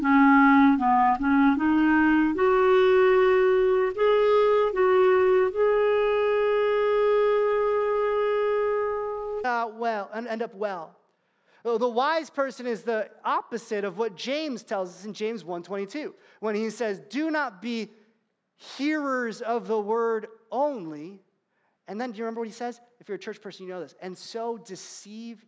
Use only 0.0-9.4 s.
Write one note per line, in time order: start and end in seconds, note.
0.00 0.77 C#4
0.77 1.17 B3
1.19 1.56 C#4
1.56 2.34 D#4
2.34 3.92 F#4
3.95 4.72 G#4
4.72 5.51 F#4
5.51 9.44 G#4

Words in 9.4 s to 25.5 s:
uh, end up well. Oh, the wise person is the opposite of what James tells us in James 1:22 when he says, "Do not be hearers of the word only." And then do you remember what he says? If you're a church person, you know this. And so deceive